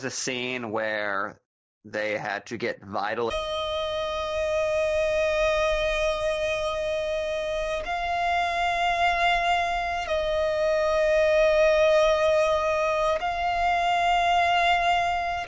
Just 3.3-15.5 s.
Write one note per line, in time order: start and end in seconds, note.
3.30 7.83 D#5
7.85 10.07 F5
10.07 13.19 D#5
13.20 15.46 F5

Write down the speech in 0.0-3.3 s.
a scene where they had to get vital